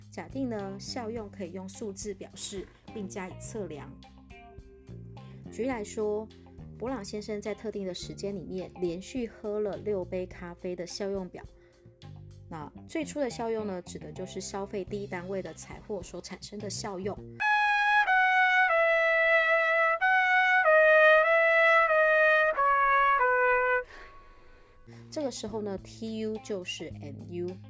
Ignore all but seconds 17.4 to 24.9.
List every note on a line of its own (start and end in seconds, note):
17.40 18.05 G#5
18.06 18.69 F#5
18.69 19.98 E5
20.00 20.64 F#5
20.64 21.24 D#5
21.24 21.88 E5
21.88 22.52 D#5
22.56 23.19 C#5
23.19 23.83 B4